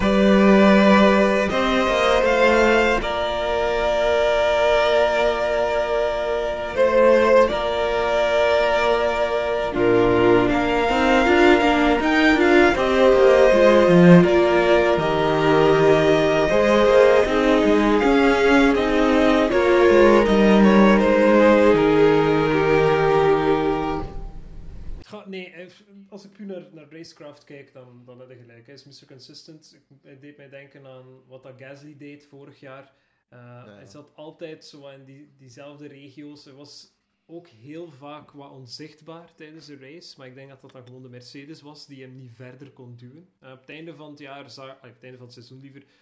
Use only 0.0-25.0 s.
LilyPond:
<<
  \new Staff \with { instrumentName = "violin" } { \time 4/4 \tempo 4 = 80 d''2 dis''4 f''4 | d''1~ | d''4 c''4 d''2~ | d''4 ais'4 f''2 |
g''8 f''8 dis''2 d''4 | dis''1 | f''4 dis''4 cis''4 dis''8 cis''8 | c''4 ais'2. | }
  \new Staff \with { instrumentName = "violin" } { \time 4/4 b'2 c''2 | ais'1~ | ais'4 c''4 ais'2~ | ais'4 f'4 ais'2~ |
ais'4 c''2 ais'4~ | ais'2 c''4 gis'4~ | gis'2 ais'2~ | ais'8 gis'4. g'2 | }
  \new Staff \with { instrumentName = "viola" } { \time 4/4 g'2. f'4~ | f'1~ | f'1~ | f'4 d'4. dis'8 f'8 d'8 |
dis'8 f'8 g'4 f'2 | g'2 gis'4 dis'4 | cis'4 dis'4 f'4 dis'4~ | dis'1 | }
  \new Staff \with { instrumentName = "cello" } { \time 4/4 g2 c'8 ais8 a4 | ais1~ | ais4 a4 ais2~ | ais4 ais,4 ais8 c'8 d'8 ais8 |
dis'8 d'8 c'8 ais8 gis8 f8 ais4 | dis2 gis8 ais8 c'8 gis8 | cis'4 c'4 ais8 gis8 g4 | gis4 dis2. | }
>>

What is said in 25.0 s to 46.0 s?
Het nee, hij- als ik puur naar, naar Racecraft kijk, dan, dan heb je gelijk. Hij is Mr. Consistent. Ik- Hij deed mij denken aan wat dat Gasly deed vorig jaar. Uh, ja. Hij zat altijd zo in die, diezelfde regio's. Hij was ook heel vaak wat onzichtbaar tijdens de race. Maar ik denk dat dat dan gewoon de Mercedes was die hem niet verder kon duwen. Uh, op het einde van het jaar, op het einde van het seizoen liever,